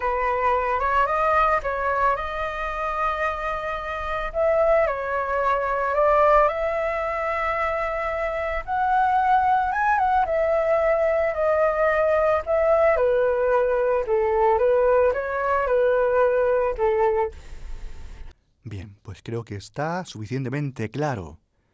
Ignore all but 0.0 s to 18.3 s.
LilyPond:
\new Staff \with { instrumentName = "flute" } { \time 4/4 \tempo 4 = 111 b'4. cis''8 dis''4 cis''4 | dis''1 | e''4 cis''2 d''4 | e''1 |
fis''2 gis''8 fis''8 e''4~ | e''4 dis''2 e''4 | b'2 a'4 b'4 | cis''4 b'2 a'4 | }